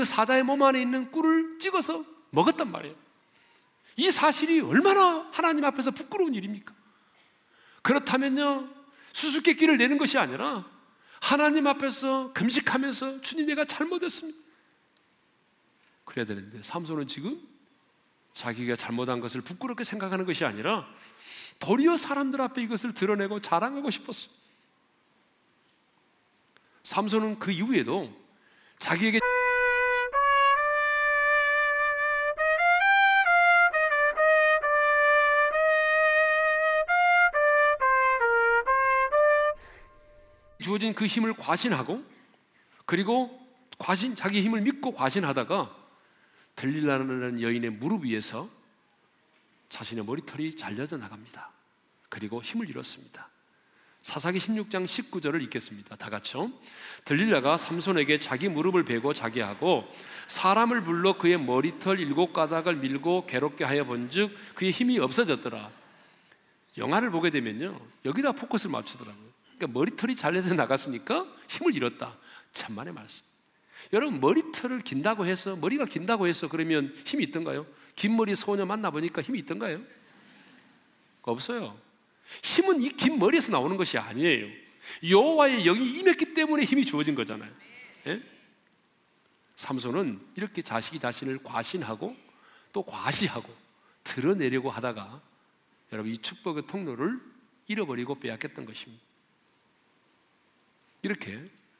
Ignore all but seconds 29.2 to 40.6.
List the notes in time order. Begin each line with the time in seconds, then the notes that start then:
29.20 B4
30.12 C#5
30.56 D5
32.37 D#5
32.58 F5
32.80 G5
33.25 F5
33.72 D#5
33.89 D5
34.16 D#5
34.62 D5
35.51 D#5
36.87 F5
37.33 D5
37.80 C5
38.19 A#4
38.66 C5
39.11 D5